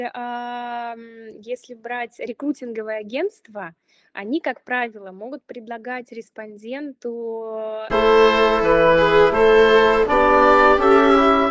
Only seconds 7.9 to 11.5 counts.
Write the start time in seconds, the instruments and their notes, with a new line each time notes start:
7.90 bassoon A3, trombone E4, viola A4, oboe C5
8.61 bassoon E3, oboe B4
8.97 viola G#4
9.30 bassoon A3, oboe C5
9.37 viola A4
10.06 bassoon B3, trombone D4, viola G4, oboe D5
10.77 bassoon C#4, trombone A4, oboe E5
11.14 trombone E4